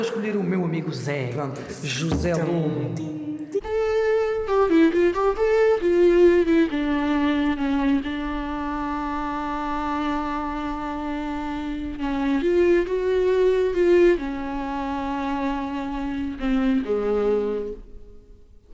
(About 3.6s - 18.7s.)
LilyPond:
\new Staff \with { instrumentName = "viola" } { \time 4/4 \tempo 4 = 136 a'2 g'8 e'8 f'8 g'8 | a'4 f'4. e'8 d'4~ | d'4 cis'4 d'2~ | d'1~ |
d'2. cis'4 | f'4 fis'2 f'4 | cis'1~ | cis'4 c'4 gis2 | }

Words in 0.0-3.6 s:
escolher o meu amigo Zé. Pronto. José Lobo.